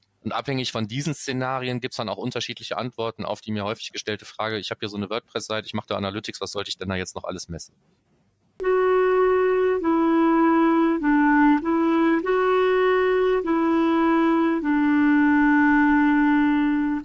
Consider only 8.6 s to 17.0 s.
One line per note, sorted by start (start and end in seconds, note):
8.60 9.80 F#4
9.80 10.99 E4
10.99 11.59 D4
11.61 12.21 E4
12.23 13.43 F#4
13.43 14.61 E4
14.61 17.01 D4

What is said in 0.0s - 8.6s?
und abhängig von diesen Szenarien gibt es dann auch unterschiedliche Antworten auf die mir häufig gestellte Frage, ich habe hier so eine WordPress-Seite, ich mache da Analytics, was sollte ich denn da jetzt noch alles messen?